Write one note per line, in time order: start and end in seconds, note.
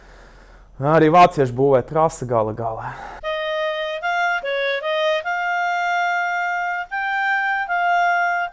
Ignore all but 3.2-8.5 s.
3.22 4.01 D#5
4.01 4.42 F5
4.42 4.81 C#5
4.81 5.22 D#5
5.23 6.86 F5
6.90 7.67 G5
7.67 8.49 F5